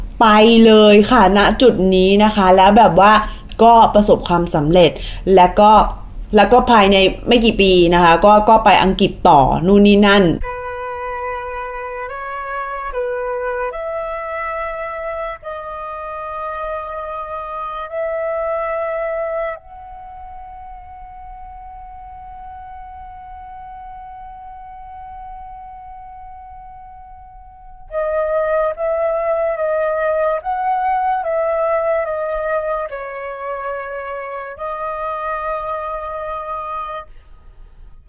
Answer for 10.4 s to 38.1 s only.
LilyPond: \new Staff \with { instrumentName = "flute" } { \time 4/4 \tempo 4 = 72 b'2 cis''4 b'4 | e''2 dis''2~ | dis''4 e''2 fis''4~ | fis''1~ |
fis''1~ | fis''4 dis''4 e''4 dis''4 | fis''4 e''4 dis''4 cis''4~ | cis''4 dis''2. | }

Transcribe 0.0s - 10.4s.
ไปเลยค่ะณจุดนี้นะคะ แล้วแบบว่าก็ประสบความสำเร็จและก็แล้วก็ภายในไม่กี่ปีนะคะก็ก็ไปอังกฤษต่อนู่นนี่นั่น